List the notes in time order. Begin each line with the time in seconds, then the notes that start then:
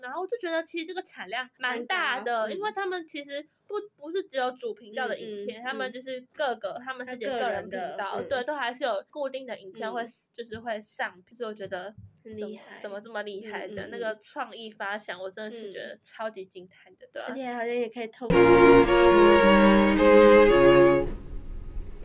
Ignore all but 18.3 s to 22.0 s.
18.30 A#2 C#4 F4 A#4
18.83 A#3 F4 A#4 C#5
19.12 G#3
19.41 G3 D#4
19.95 G#3 G#4 C5
20.48 C#3 F4 C#5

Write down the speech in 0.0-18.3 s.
然后我就觉得其实这个产量蛮大的、嗯，因为他们其实不不是只有主频道的影片、嗯嗯，他们就是各个他们自己的个人频道，嗯、对，都还是有固定的影片会、嗯、就是会上，就是我觉得很厉害，怎么这么厉害？这样、嗯嗯、那个创意发想，我真的是觉得超级惊叹的，对、啊，而且好像也可以透。